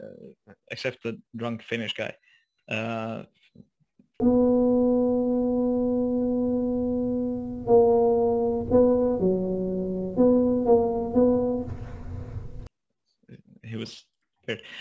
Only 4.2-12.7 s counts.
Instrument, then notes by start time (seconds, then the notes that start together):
tuba
4.20 B3
7.66 A#3
8.70 B3
9.19 F#3
10.16 B3
10.65 A#3
11.14 B3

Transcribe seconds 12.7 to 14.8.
he was weird.